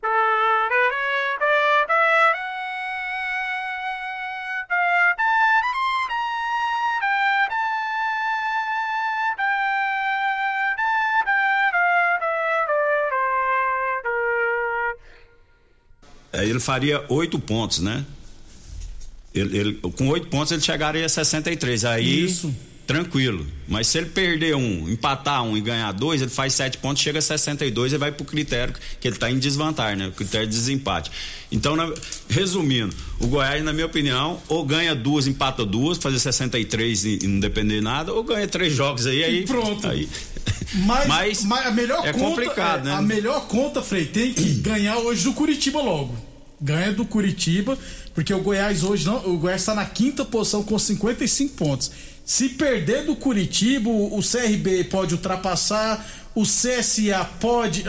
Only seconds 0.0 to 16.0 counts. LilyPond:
\new Staff \with { instrumentName = "trumpet" } { \time 4/4 \tempo 4 = 128 a'4. b'8 cis''4 d''4 | e''4 fis''2.~ | fis''2 f''4 a''4 | b''16 c'''8. ais''2 g''4 |
a''1 | g''2. a''4 | g''4 f''4 e''4 d''4 | c''2 ais'2 | }